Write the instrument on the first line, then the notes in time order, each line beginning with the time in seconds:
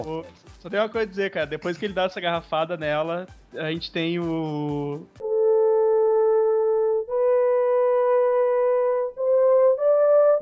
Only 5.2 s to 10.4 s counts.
horn
5.20 A4
7.07 B4
9.16 C5
9.77 D5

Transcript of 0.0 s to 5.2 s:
o- só tem uma coisa a dizer, cara. Depois que ele dá essa garrafada nela, a gente tem o.